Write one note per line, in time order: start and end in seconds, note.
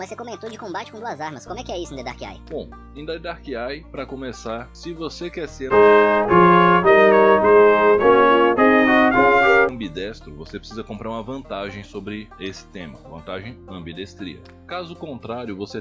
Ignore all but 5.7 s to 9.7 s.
5.70 6.28 G#3
5.70 6.28 D#4
5.70 6.85 G#4
5.70 6.27 C5
6.28 6.82 F3
6.28 6.82 F4
6.28 6.85 C#5
6.82 7.39 G3
6.82 7.97 D#4
6.82 7.40 A#4
6.82 7.11 D#5
7.11 7.40 C#5
7.40 7.99 G#3
7.40 7.97 G#4
7.40 7.98 C5
7.98 8.56 A#3
7.98 8.56 C#4
7.98 8.28 F#4
7.98 8.56 C#5
8.29 8.57 F4
8.56 9.13 C4
8.56 9.13 D#4
8.56 8.84 G#4
8.56 9.10 D#5
8.86 9.14 F#4
9.10 9.69 C#4
9.10 9.42 F4
9.10 9.42 G#4
9.10 9.67 F5
9.42 9.69 G4
9.42 9.69 A#4